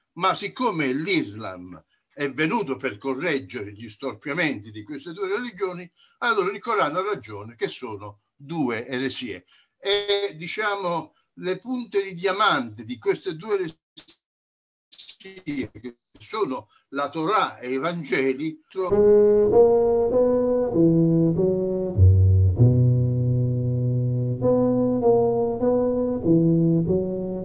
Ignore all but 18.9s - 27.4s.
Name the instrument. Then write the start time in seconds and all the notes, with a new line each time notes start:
tuba
18.90 G#3
19.51 A#3
20.11 B3
20.73 E3
21.36 F#3
21.95 F#2
22.58 B2
24.41 B3
25.01 A#3
25.60 B3
26.24 E3
26.87 F#3